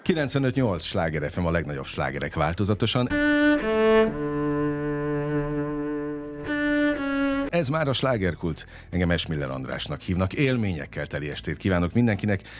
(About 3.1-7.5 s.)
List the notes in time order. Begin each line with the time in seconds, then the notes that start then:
3.10 D4
3.61 A3
4.07 D3
6.46 D4
6.96 C#4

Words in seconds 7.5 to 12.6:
Ez már a slágerkult. Engem Esmiller Andrásnak hívnak. Élményekkel teli estét kívánok mindenkinek,